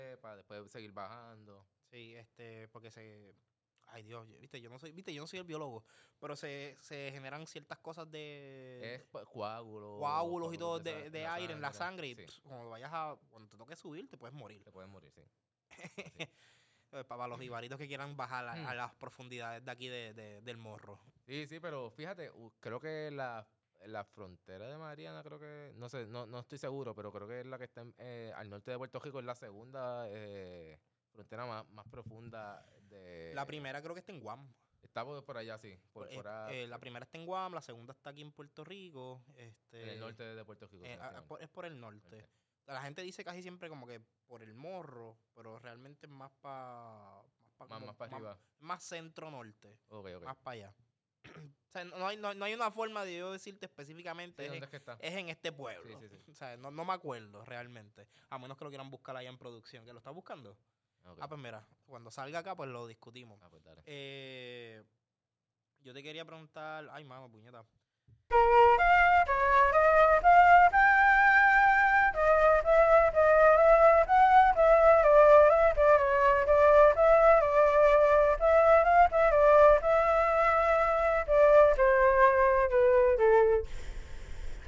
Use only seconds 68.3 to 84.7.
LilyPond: \new Staff \with { instrumentName = "flute" } { \time 4/4 \tempo 4 = 125 ais'4 f''4 cis''4 dis''4 | f''4 g''2. | dis''4 e''4 dis''4 e''4 | fis''4 e''4 d''4 e''8 d''8 |
cis''4 d''4 e''4 d''4~ | d''4 e''4 f''8 e''8 d''4 | e''2. d''4 | c''2 b'4 a'4 | }